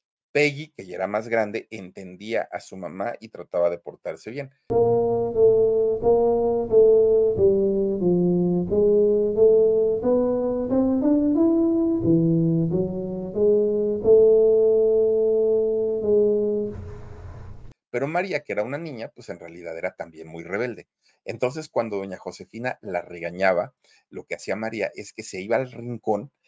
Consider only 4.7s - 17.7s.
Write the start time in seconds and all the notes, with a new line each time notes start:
4.70 A#3
5.34 A3
6.02 A#3
6.69 A3
7.37 G3
8.00 F3
8.70 G#3
9.35 A3
10.02 B3
10.69 C4
11.01 D4
11.34 E4
12.03 E3
12.71 F#3
13.34 G#3
14.03 A3
16.02 G#3